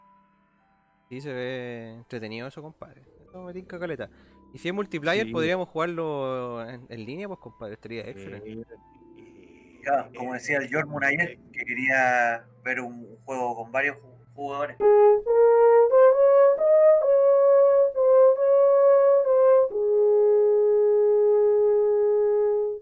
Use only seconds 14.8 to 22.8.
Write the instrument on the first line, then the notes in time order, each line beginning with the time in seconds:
horn
14.80 G#4
15.26 A#4
15.90 C5
16.12 C#5
16.58 D#5
17.01 C#5
17.94 C5
18.36 C#5
19.24 C5
19.71 G#4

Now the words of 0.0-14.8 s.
Sí, se ve entretenido eso, compadre. Eso me tinca caleta. Y si es multiplayer, Sí. podríamos jugarlo en, en línea, pues, compadre. Estaría excelente. ya, como decía el Jormun ayer, que quería ver un juego con varios ju- jugadores